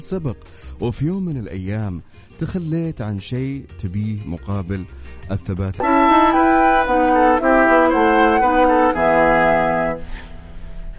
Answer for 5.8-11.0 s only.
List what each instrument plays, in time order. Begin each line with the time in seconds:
5.80 bassoon C#4, clarinet E4, oboe E5, flute A5
6.09 bassoon D#4
6.32 bassoon E4, oboe B4, flute G5
6.85 bassoon B3, clarinet D#4, flute F#5
7.14 oboe A4
7.38 bassoon C4, clarinet E4, oboe G4, flute E5
7.67 bassoon B3
7.89 bassoon A3, oboe C5, flute F#5
8.40 bassoon B3, clarinet D#4, oboe B4
8.68 oboe A4
8.93 bassoon E3, clarinet B3, oboe G#4, flute E5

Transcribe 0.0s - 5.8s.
سبق وفي يوم من الأيام تخليت عن شيء تبيه مقابل الثبات